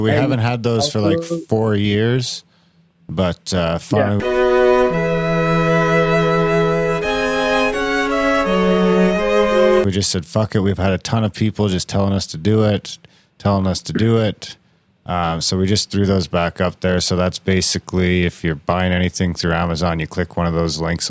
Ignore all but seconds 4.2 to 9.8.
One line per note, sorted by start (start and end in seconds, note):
4.20 4.90 B3
4.20 4.92 F#4
4.20 7.01 B4
4.20 4.92 D#5
4.90 7.01 E3
4.90 8.43 G#4
4.90 7.01 E5
7.01 7.74 C4
7.01 7.71 D#5
7.01 7.72 G#5
7.72 8.45 C#4
7.72 9.13 C#5
7.72 8.08 F#5
8.10 8.45 E5
8.43 9.16 F#3
8.43 9.13 A4
8.43 9.84 D#5
9.14 9.84 G#3
9.14 9.49 G#4
9.14 9.84 C5
9.51 9.84 F#4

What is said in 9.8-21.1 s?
we just said, fuck it. We've had a ton of people just telling us to do it, telling us to do it. Um, so we just threw those back up there. So that's basically if you're buying anything through Amazon, you click one of those links